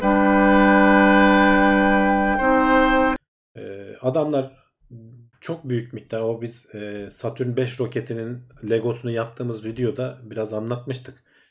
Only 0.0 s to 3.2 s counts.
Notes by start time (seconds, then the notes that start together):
0.00 G3 D4 B4 G5
2.37 C4 D#4 C5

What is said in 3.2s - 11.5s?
e, adamlar çok büyük miktar o biz e, Saturn 5 roketinin Legosunu yaptığımız videoda biraz anlatmıştık.